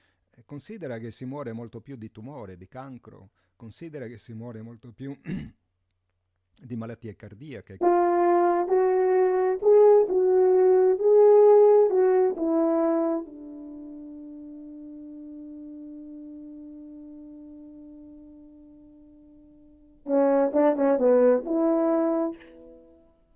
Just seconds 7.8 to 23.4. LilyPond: \new Staff \with { instrumentName = "horn" } { \time 4/4 \tempo 4 = 132 f'2 fis'2 | gis'4 fis'2 gis'4~ | gis'4 fis'4 e'2 | d'1~ |
d'1~ | d'1~ | d'2. cis'4 | d'8 cis'8 b4 e'2 | }